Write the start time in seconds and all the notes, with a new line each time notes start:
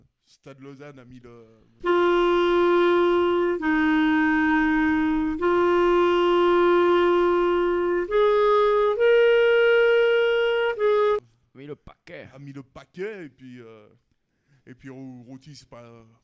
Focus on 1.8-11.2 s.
1.83 F4
3.59 D#4
5.38 F4
8.08 G#4
8.96 A#4
10.76 G#4